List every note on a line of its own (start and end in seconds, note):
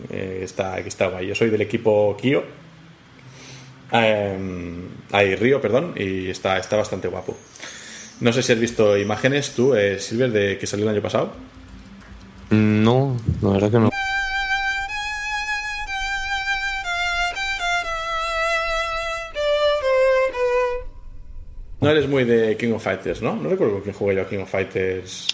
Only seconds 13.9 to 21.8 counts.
13.90 14.88 G5
14.88 15.86 G#5
15.86 16.84 G5
16.84 17.33 F5
17.35 17.59 G5
17.59 17.83 F5
17.83 19.31 E5
19.35 19.81 D5
19.81 20.30 C5
20.32 20.82 B4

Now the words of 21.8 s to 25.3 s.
No eres muy de King of Fighters, ¿no? No recuerdo con quién jugué yo a King of Fighters.